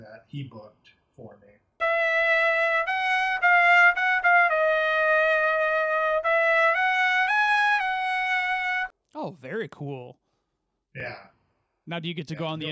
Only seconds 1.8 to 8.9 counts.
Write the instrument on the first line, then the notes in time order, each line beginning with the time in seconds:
trumpet
1.80 E5
2.86 F#5
3.41 F5
3.95 F#5
4.23 F5
4.49 D#5
6.23 E5
6.75 F#5
7.28 G#5
7.80 F#5